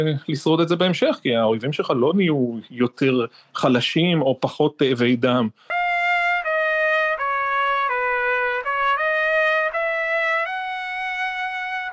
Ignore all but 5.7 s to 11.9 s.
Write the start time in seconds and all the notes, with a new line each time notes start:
5.70 F5
6.44 D#5
7.18 C#5
7.89 B4
8.64 C#5
8.97 D#5
9.73 E5
10.45 F#5